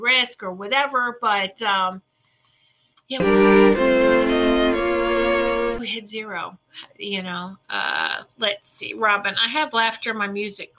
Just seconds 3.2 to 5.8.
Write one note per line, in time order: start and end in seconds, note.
3.20 3.74 G3
3.20 3.75 D4
3.20 3.71 G4
3.20 3.75 A#4
3.74 4.78 A3
3.74 4.75 C4
3.74 5.79 F4
3.74 4.26 C5
4.28 4.73 D#5
4.73 5.78 A#3
4.73 5.79 A#3
4.73 5.75 C#5